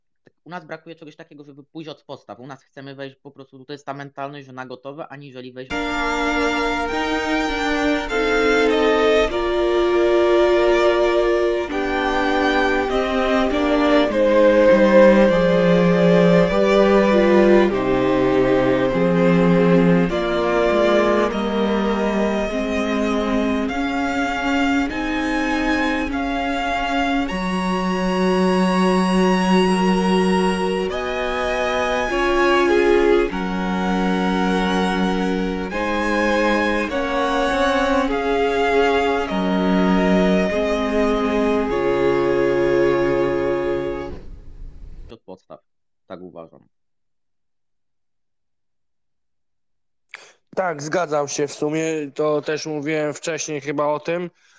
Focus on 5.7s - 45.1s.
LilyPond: <<
  \new Staff \with { instrumentName = "violin" } { \time 4/4 \tempo 4 = 50 f''4 g''4 f''8 dis''8 d''4~ | d''4 g''4 dis''8 d''8 c''4 | d''2 c''2 | d''4 dis''2 f''4 |
gis''4 f''4 ais''2~ | ais''4 gis''2 fis''4~ | fis''4 gis''4 fis''4 f''4 | dis''2 cis''2 | }
  \new Staff \with { instrumentName = "violin" } { \time 4/4 ais'2 a'4 ais'4~ | ais'4 g'2 c''4~ | c''4 b'4 g'4 gis'4 | f'4 ais'4 gis'2~ |
gis'2 cis''2 | ais'4 dis''4 cis''8 gis'8 ais'4~ | ais'4 c''4 cis''4 gis'4 | ais'4 gis'2. | }
  \new Staff \with { instrumentName = "viola" } { \time 4/4 d'4 dis'8 d'8 dis'4 f'4~ | f'4 d'4 c'8 d'8 dis'4 | gis'4 g'8 f'8 dis'4 c'4 | ais2 c'4 cis'4 |
dis'4 cis'4 fis'2~ | fis'2 f'4 cis'4~ | cis'4 dis'4 cis'2~ | cis'4 c'4 f'2 | }
  \new Staff \with { instrumentName = "cello" } { \time 4/4 ais4 dis'8 d'8 c'4 ais4~ | ais4 b4 c'8 ais8 gis8 g8 | f4 g4 c4 f4 | ais8 gis8 g4 gis4 cis'4 |
c'4 cis'4 fis2~ | fis4 b4 cis'4 fis4~ | fis4 gis4 ais8 c'8 cis'4 | fis4 gis4 cis2 | }
>>